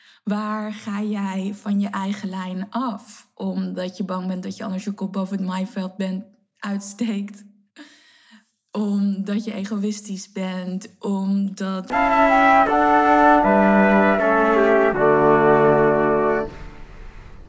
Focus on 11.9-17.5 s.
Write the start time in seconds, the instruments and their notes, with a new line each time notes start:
11.90 cello C#4, trombone E4, trumpet F5, flute A5
12.10 trumpet E5
12.29 flute G5
12.66 cello D4, trombone D4, trumpet A4, flute F#5
13.43 cello G3, trumpet B4, flute E5
14.18 cello A3, trombone C#4, trumpet A4
14.56 trumpet G4
14.92 cello D3, trombone A3, trumpet F#4, flute D5